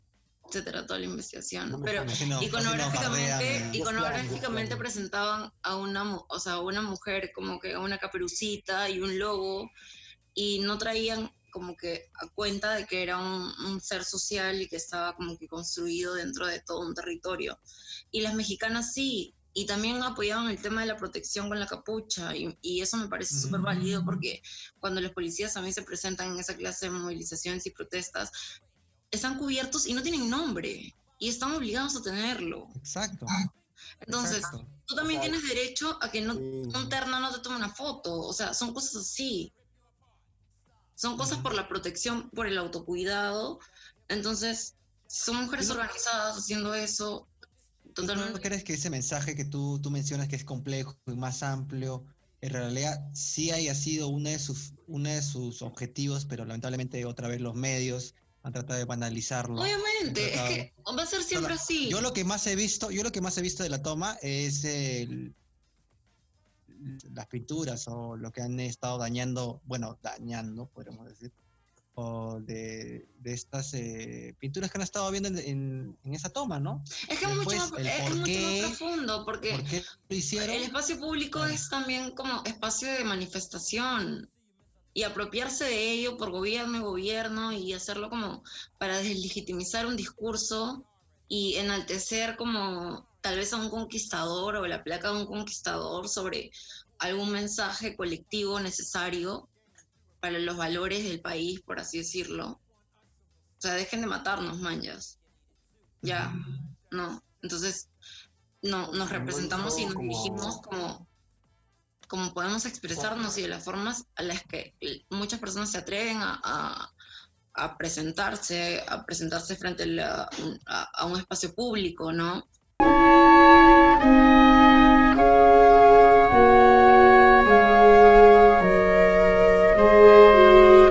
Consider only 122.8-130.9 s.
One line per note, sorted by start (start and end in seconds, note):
122.80 124.01 C#4
122.80 123.98 E4
122.80 123.95 C#5
122.80 123.99 A5
123.99 125.16 C4
123.99 125.15 D#4
123.99 125.15 D#5
123.99 125.14 G#5
125.15 126.31 C#4
125.15 126.30 G#4
125.15 129.76 C#5
125.15 126.26 F5
126.26 127.45 A#3
126.26 127.45 F#4
126.26 127.42 F#5
127.45 128.60 G#3
127.45 128.60 G#4
127.45 128.61 F5
128.60 129.75 F#3
128.60 129.76 A#4
128.60 130.91 D#5
129.75 130.90 G#3
129.75 130.33 G#4
129.75 130.91 C5
130.33 130.91 F#4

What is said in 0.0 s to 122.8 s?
etcétera, toda la investigación. pero iconográficamente, iconográficamente presentaban a una, o sea, una mujer como que una caperucita y un logo y no traían como que a cuenta de que era un, ser social y que estaba como que construido dentro de todo un territorio. Y las mexicanas sí, y también apoyaban el tema de la protección con la capucha, y, eso me parece súper válido porque cuando los policías también se presentan en esa clase de movilizaciones y protestas, están cubiertos y no tienen nombre, y están obligados a tenerlo. Exacto. Entonces, tú también tienes derecho a que no, un terno no te tome una foto, o sea, son cosas así. Son cosas por la protección, por el autocuidado. Entonces, son mujeres organizadas haciendo eso. Totalmente. ¿No crees que ese mensaje que tú, tú mencionas que es complejo y más amplio, en realidad sí haya sido uno de sus, uno de sus objetivos, pero lamentablemente otra vez los medios han tratado de banalizarlo. Obviamente, es que va a ser siempre así. Yo lo que más he visto, yo lo que más he visto de la toma es el, las pinturas o lo que han estado dañando, bueno, dañando, podríamos decir, o de, estas eh, pinturas que han estado viendo en, esa toma, ¿no? Es que es, mucho más, profundo, porque el espacio público es también como espacio de manifestación y apropiarse de ello por gobierno y gobierno y hacerlo como para deslegitimizar un discurso y enaltecer como tal vez a un conquistador o la placa de un conquistador sobre algún mensaje colectivo necesario para los valores del país, por así decirlo. O sea, dejen de matarnos, manjas. Ya, no. Entonces, no, nos representamos y nos dirigimos como, como podemos expresarnos y de las formas a las que muchas personas se atreven a, a, presentarse, a presentarse frente a, a, un espacio público, ¿no?